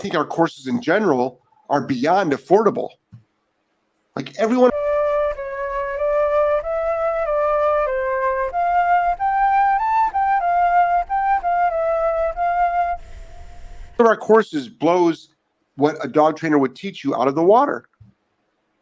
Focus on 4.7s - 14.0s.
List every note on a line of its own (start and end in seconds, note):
4.70 5.34 D5
5.35 5.97 C#5
5.97 6.61 D5
6.62 7.25 E5
7.25 7.86 D5
7.86 8.50 C5
8.51 9.15 F5
9.19 9.78 G5
9.78 10.10 A5
10.12 10.40 G5
10.40 11.04 F5
11.09 11.41 G5
11.42 11.70 F5
11.70 12.34 E5
12.35 12.98 F5